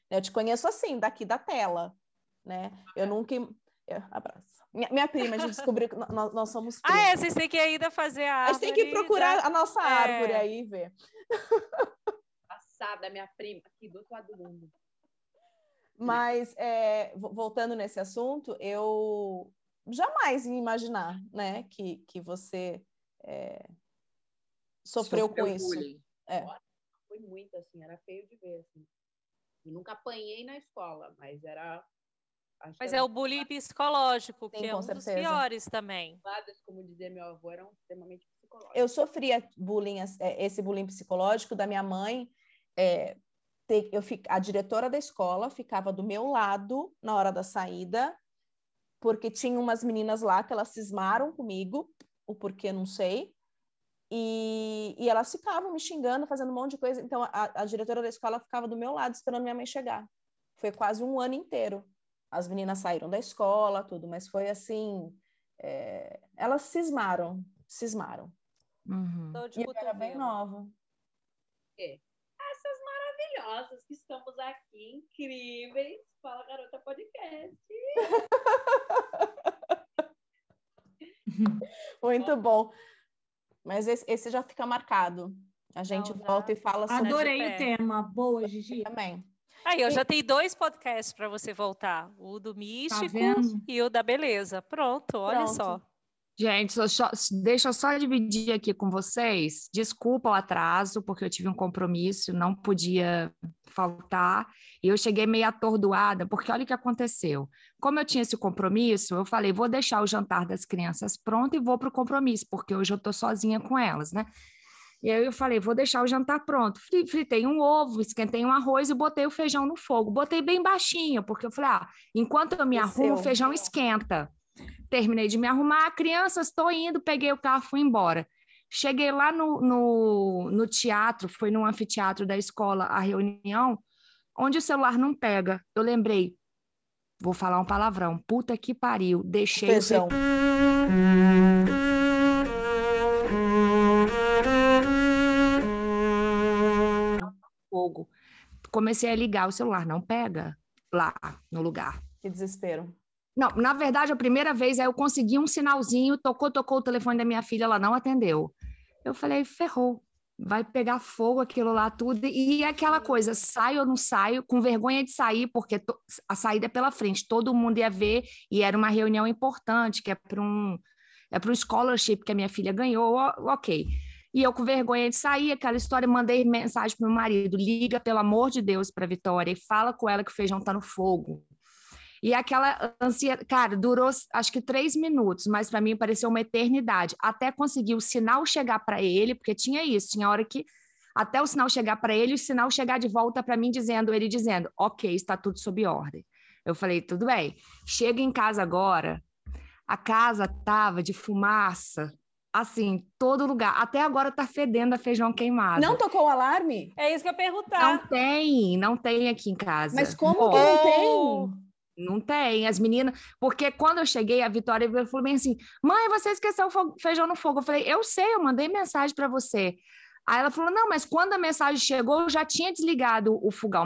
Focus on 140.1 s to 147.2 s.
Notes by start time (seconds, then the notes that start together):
140.10 C#4
140.87 F#3
141.68 C#4
142.45 A#3
143.30 G#3
144.08 A#3
144.44 C4
144.83 C#4
145.61 G#3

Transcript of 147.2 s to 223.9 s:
no fogo. Comecei a ligar, o celular não pega lá no lugar. Que desespero. Não, na verdade, a primeira vez eu consegui um sinalzinho, tocou, tocou o telefone da minha filha, ela não atendeu. Eu falei, ferrou, vai pegar fogo aquilo lá tudo. E aquela coisa, saio ou não saio, com vergonha de sair, porque to- a saída é pela frente, todo mundo ia ver, e era uma reunião importante, que é para um, é para um scholarship que a minha filha ganhou, ok. E eu com vergonha de sair, aquela história, mandei mensagem para meu marido, liga, pelo amor de Deus, para Vitória e fala com ela que o feijão tá no fogo. E aquela ansiedade, cara, durou acho que três minutos, mas para mim pareceu uma eternidade, até conseguir o sinal chegar para ele, porque tinha isso, tinha hora que até o sinal chegar para ele, o sinal chegar de volta para mim dizendo, ele dizendo, ok, está tudo sob ordem. Eu falei, tudo bem. Chega em casa agora, a casa tava de fumaça, assim, todo lugar. Até agora tá fedendo a feijão queimado. Não tocou o alarme? É isso que eu ia Não perguntar. tem, não tem aqui em casa. Mas como Ó, que não Oh. tem? Não tem, as meninas. Porque quando eu cheguei, a Vitória falou bem assim: mãe, você esqueceu o feijão no fogo. Eu falei: eu sei, eu mandei mensagem para você. Aí ela falou: não, mas quando a mensagem chegou, eu já tinha desligado o fogão.